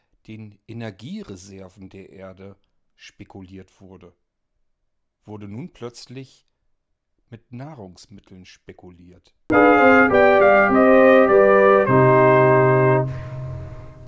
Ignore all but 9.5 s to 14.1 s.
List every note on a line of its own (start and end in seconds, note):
9.50 9.80 D4
9.50 10.09 G#4
9.50 9.77 B4
9.50 10.11 F5
9.77 10.10 C4
9.77 10.07 C5
10.09 10.39 B3
10.09 11.87 G4
10.09 10.70 D5
10.09 10.40 G5
10.39 10.69 G3
10.39 10.70 F5
10.69 11.29 C4
10.69 11.29 C5
10.69 11.27 D#5
11.27 11.87 G3
11.27 11.88 B4
11.27 11.85 D5
11.85 13.06 C3
11.85 13.07 D#4
11.85 13.07 G4
11.85 13.04 C5